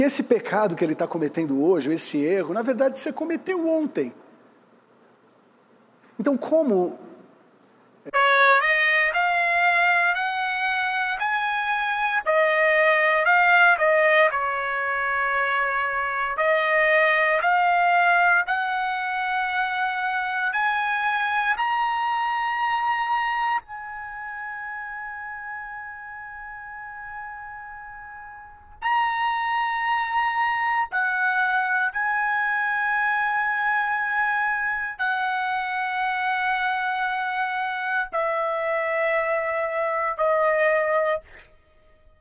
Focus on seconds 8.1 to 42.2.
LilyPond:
\new Staff \with { instrumentName = "trumpet" } { \time 4/4 \tempo 4 = 58 cis''8 dis''8 f''4 fis''4 gis''4 | dis''4 f''8 dis''8 cis''2 | dis''4 f''4 fis''2 | gis''4 ais''2 gis''4~ |
gis''1 | ais''2 fis''4 gis''4~ | gis''2 fis''2~ | fis''4 e''2 dis''4 | }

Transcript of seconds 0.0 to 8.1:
esse pecado que ele está cometendo hoje, esse erro, na verdade você cometeu ontem. Então, como é,